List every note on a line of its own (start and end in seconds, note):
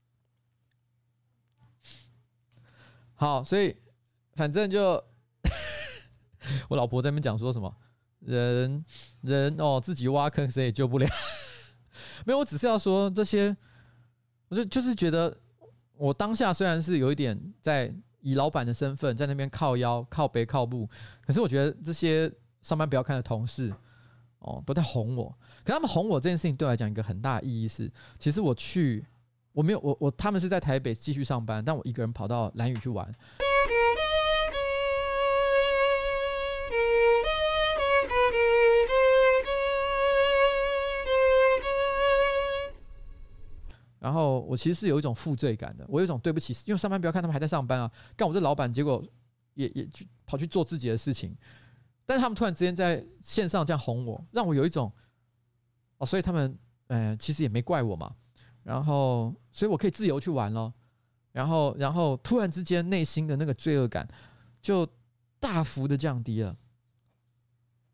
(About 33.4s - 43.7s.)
33.40 33.67 C#5
33.68 33.95 A#4
33.96 34.50 D#5
34.52 36.70 C#5
36.70 37.23 A#4
37.23 37.78 D#5
37.78 38.05 C#5
38.09 38.31 B4
38.31 38.86 A#4
38.88 39.42 C5
39.44 41.05 C#5
41.05 41.60 C5
41.62 42.71 C#5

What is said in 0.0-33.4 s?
好，所以反正就我老婆在那边讲说什么人人哦，自己挖坑谁也救不了，没有，我只是要说这些，我就就是觉得我当下虽然是有一点在。以老板的身份在那边靠腰、靠背、靠步，可是我觉得这些上班不要看的同事哦，都在哄我。可他们哄我这件事情对我来讲一个很大的意义是，其实我去我没有我我他们是在台北继续上班，但我一个人跑到兰屿去玩。